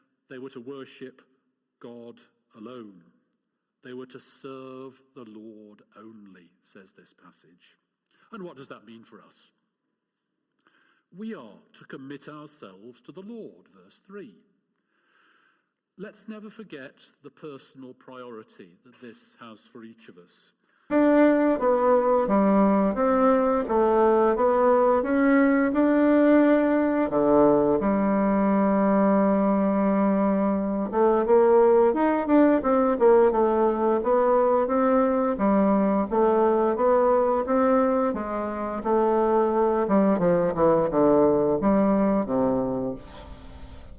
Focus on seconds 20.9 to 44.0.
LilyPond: \new Staff \with { instrumentName = "bassoon" } { \time 4/4 \tempo 4 = 87 d'4 b4 g4 c'4 | a4 b4 cis'4 d'4~ | d'4 d4 g2~ | g2~ g8 a8 ais4 |
dis'8 d'8 c'8 ais8 a4 b4 | c'4 g4 a4 b4 | c'4 gis4 a4. g8 | f8 e8 d4 g4 c4 | }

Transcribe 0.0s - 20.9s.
they were to worship God alone. They were to serve the Lord only, says this passage. And what does that mean for us? We are to commit ourselves to the Lord, verse 3. Let's never forget the personal priority that this has for each of us.